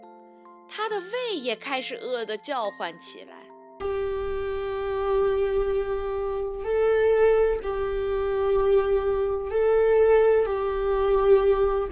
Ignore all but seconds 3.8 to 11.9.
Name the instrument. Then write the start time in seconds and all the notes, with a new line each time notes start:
viola
3.80 G4
6.64 A4
7.63 G4
9.51 A4
10.46 G4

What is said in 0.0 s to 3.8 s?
他的胃也开始饿得叫唤起来。